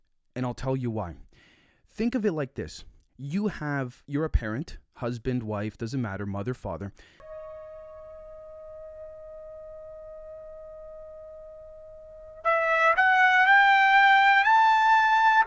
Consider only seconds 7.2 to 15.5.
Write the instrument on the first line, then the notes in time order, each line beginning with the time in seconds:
trumpet
7.20 D#5
12.44 E5
12.96 F#5
13.46 G5
14.44 A5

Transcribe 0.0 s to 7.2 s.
and I'll tell you why. Think of it like this you have, you're a parent, husband, wife, doesn't matter, mother, father,